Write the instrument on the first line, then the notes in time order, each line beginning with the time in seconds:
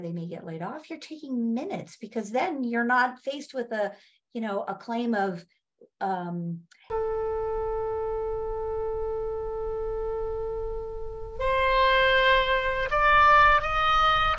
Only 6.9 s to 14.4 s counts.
oboe
6.90 A4
11.39 C5
12.90 D5
13.61 D#5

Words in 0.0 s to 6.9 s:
they may get laid off you're taking minutes because then you're not faced with a you know a claim of um